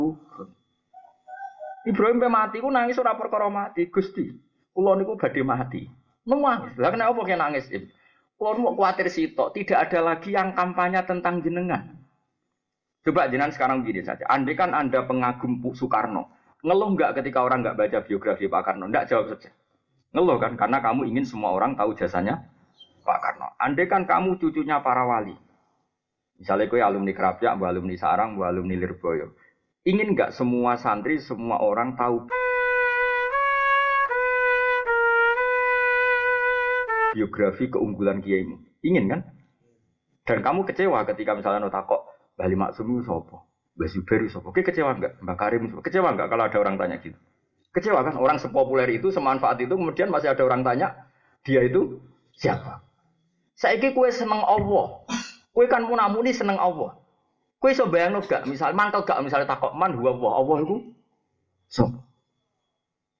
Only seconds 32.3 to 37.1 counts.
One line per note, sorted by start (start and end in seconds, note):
32.30 33.31 B4
33.31 34.07 C#5
34.09 34.85 B4
34.86 35.35 A#4
35.35 36.87 B4
36.87 37.13 A4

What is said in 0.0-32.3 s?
turun. Ibrahim pe mati ku nangis ora perkara mati, Gusti. Kula niku badhe mati. Nangis. Lah kenapa kok nangis? Kula mau kuatir sitok, tidak ada lagi yang kampanye tentang jenengan. Coba jenengan sekarang begini saja. Andai kan Anda pengagum Soekarno, ngeluh nggak ketika orang nggak baca biografi Pak Karno? Nggak jawab saja. Ngeluh kan? Karena kamu ingin semua orang tahu jasanya Pak Karno. Andai kan kamu cucunya para wali, misalnya kue alumni Kerapia, bu alumni Sarang, alumni Lirboyo. Ingin nggak semua santri, semua orang tahu